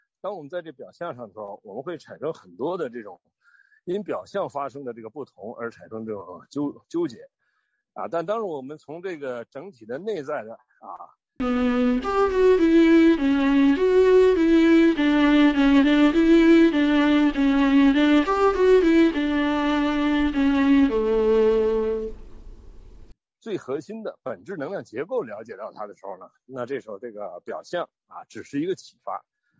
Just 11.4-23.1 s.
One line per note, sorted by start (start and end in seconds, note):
11.40 11.99 B3
12.03 12.30 G4
12.30 12.59 F#4
12.59 13.18 E4
13.18 13.76 C#4
13.76 14.35 F#4
14.36 14.95 E4
14.96 15.54 D4
15.54 15.83 C#4
15.83 16.13 D4
16.13 16.72 E4
16.72 17.31 D4
17.34 17.94 C#4
17.94 18.24 D4
18.25 18.54 G4
18.54 18.82 F#4
18.82 19.11 E4
19.14 20.32 D4
20.33 20.89 C#4
20.89 22.08 A3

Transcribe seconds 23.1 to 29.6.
最核心的本质能量结构了解到它的时候呢，那这时候这个表象啊只是一个启发。